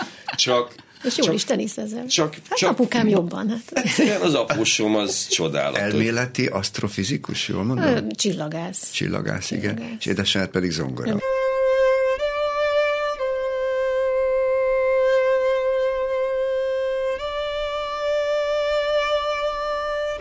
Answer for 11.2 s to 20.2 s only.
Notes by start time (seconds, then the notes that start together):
11.20 C5
12.18 D5
13.19 C5
17.19 D5